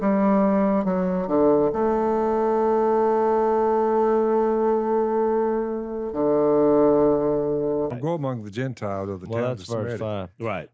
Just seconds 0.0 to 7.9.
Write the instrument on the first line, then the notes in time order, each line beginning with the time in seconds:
bassoon
0.00 G3
0.84 F#3
1.27 D3
1.72 A3
6.13 D3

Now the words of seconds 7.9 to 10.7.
Don't go among the Gentiles of the Well, towns that's of verse five. right.